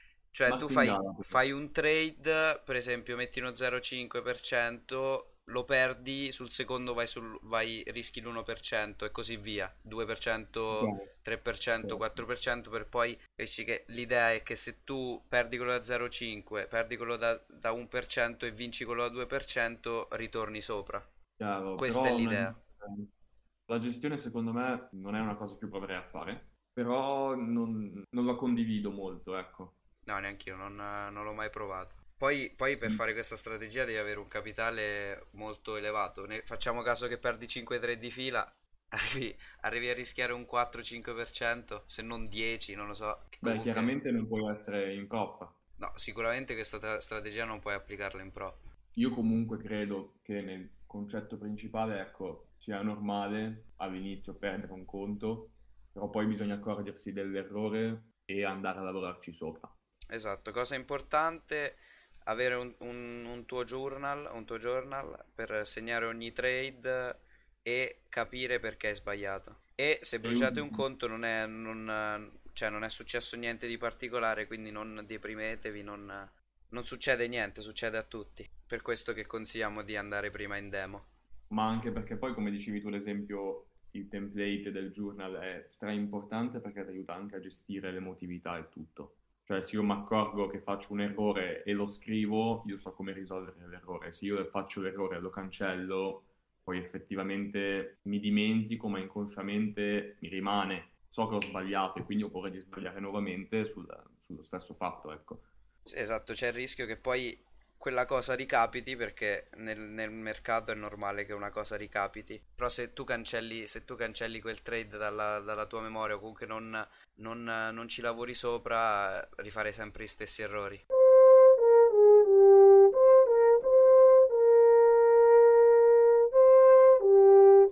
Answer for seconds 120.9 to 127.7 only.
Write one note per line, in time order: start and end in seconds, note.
120.90 121.57 C5
121.57 121.90 A#4
121.90 122.24 G#4
122.24 122.92 G4
122.92 123.26 C5
123.26 123.60 A#4
123.62 124.29 C5
124.29 126.32 A#4
126.32 127.00 C5
127.00 127.68 G4